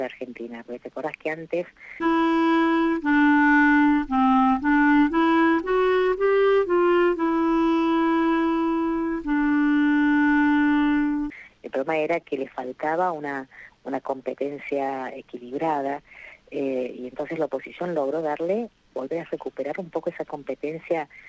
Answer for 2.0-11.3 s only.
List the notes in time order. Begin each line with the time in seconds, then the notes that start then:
2.00 E4
3.02 D4
4.07 C4
4.60 D4
5.09 E4
5.63 F#4
6.17 G4
6.66 F4
7.15 E4
9.24 D4